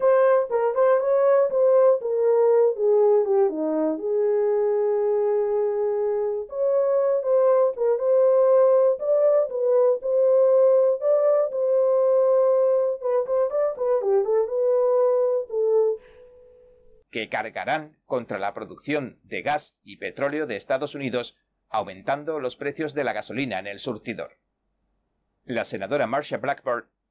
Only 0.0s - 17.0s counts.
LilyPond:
\new Staff \with { instrumentName = "horn" } { \time 4/4 \tempo 4 = 120 c''4 ais'8 c''8 cis''4 c''4 | ais'4. gis'4 g'8 dis'4 | gis'1~ | gis'4 cis''4. c''4 ais'8 |
c''2 d''4 b'4 | c''2 d''4 c''4~ | c''2 b'8 c''8 d''8 b'8 | g'8 a'8 b'2 a'4 | }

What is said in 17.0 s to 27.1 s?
que cargarán contra la producción de gas y petróleo de Estados Unidos, aumentando los precios de la gasolina en el surtidor. La senadora Marcia Blackburn,